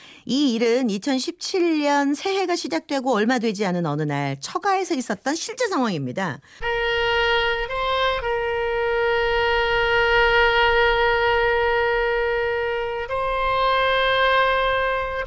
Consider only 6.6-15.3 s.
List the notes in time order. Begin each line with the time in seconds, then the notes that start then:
6.61 A#4
7.69 C5
8.22 A#4
13.08 C5